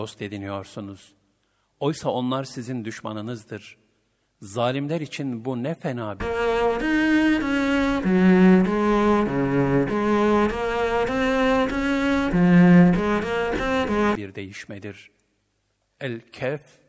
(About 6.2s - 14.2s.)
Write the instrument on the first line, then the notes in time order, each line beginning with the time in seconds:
cello
6.20 A#3
6.80 D#4
7.41 C#4
8.03 F#3
8.65 G#3
9.26 C#3
9.89 G#3
10.50 A#3
11.07 C4
11.70 C#4
12.32 F3
12.96 G#3
13.22 A#3
13.59 C4
13.88 G#3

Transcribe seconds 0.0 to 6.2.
dost ediniyorsunuz? Oysa onlar sizin düşmanınızdır. Zalimler için bu ne fena